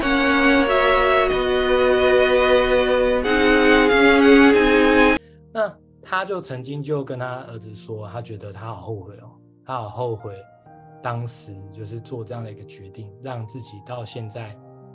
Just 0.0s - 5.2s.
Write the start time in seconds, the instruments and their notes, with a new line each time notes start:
0.00 cello A#3, viola C#4, violin C#5 F#5
0.66 viola F#4, violin E5
1.28 cello B3, violin B4 D#5
3.22 cello C4, viola D#4, violin G#4 F#5
3.88 viola C#4, cello C#4, violin F5
4.20 violin F#5
4.53 cello C4, viola D#4, violin G#5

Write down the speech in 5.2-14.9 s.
那他就曾经就跟他儿子说，他觉得他好后悔哦，他好后悔。当时就是做这样的一个决定，让自己到现在